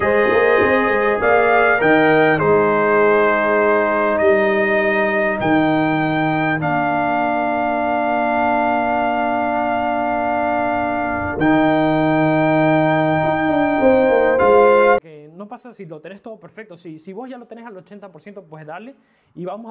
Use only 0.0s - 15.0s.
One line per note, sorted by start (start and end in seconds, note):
0.00 0.29 G#3
0.00 1.78 G#4
0.00 1.21 C5
0.00 1.20 D#5
0.30 0.60 A#3
0.61 0.88 C4
0.88 1.18 G#3
1.21 1.81 A#3
1.21 1.80 D5
1.21 1.81 F5
1.78 2.41 D#3
1.78 2.38 A#4
1.78 2.38 D#5
1.78 2.39 G5
2.38 4.20 G#3
2.38 6.59 D#4
2.38 4.18 G#4
2.38 4.18 C5
4.18 5.40 G3
4.18 13.78 A#4
4.18 5.38 D#5
5.40 6.60 D#3
5.40 6.60 G5
6.59 11.37 A#3
6.59 11.39 D4
6.59 11.39 F5
11.37 13.17 D#3
11.37 14.38 D#4
11.37 14.38 G5
13.23 13.48 D#4
13.48 13.78 D4
13.80 14.09 C4
13.80 14.98 C5
14.09 14.39 A#3
14.38 14.98 G#3
14.38 14.98 F4
14.38 14.98 F5